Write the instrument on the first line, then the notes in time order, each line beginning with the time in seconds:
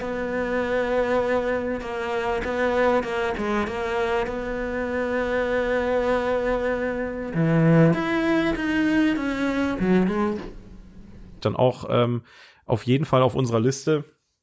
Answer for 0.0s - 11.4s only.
cello
0.00 B3
1.80 A#3
2.44 B3
3.03 A#3
3.37 G#3
3.67 A#3
4.26 B3
7.34 E3
7.93 E4
8.55 D#4
9.16 C#4
9.79 F#3
10.07 G#3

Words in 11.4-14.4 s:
dann auch ähm, auf jeden Fall auf unserer Liste.